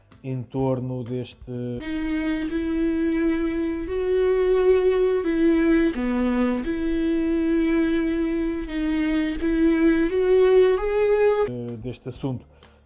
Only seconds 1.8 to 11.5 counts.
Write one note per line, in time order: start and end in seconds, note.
1.80 2.49 D#4
2.50 3.87 E4
3.87 5.24 F#4
5.24 5.93 E4
5.94 6.63 B3
6.64 8.67 E4
8.67 9.36 D#4
9.41 10.09 E4
10.09 10.77 F#4
10.77 11.46 G#4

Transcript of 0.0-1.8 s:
em torno deste,